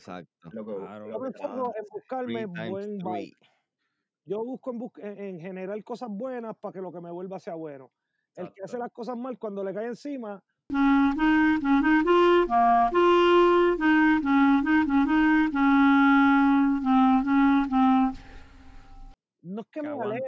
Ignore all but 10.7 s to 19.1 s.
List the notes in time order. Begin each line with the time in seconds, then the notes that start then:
10.70 C#4
11.15 D#4
11.61 C#4
11.81 D#4
12.04 F4
12.47 A#3
12.91 F4
13.77 D#4
14.21 C#4
14.62 D#4
14.85 C#4
15.05 D#4
15.52 C#4
16.81 C4
17.23 C#4
17.68 C4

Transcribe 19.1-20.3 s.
no es que, Que me aguante.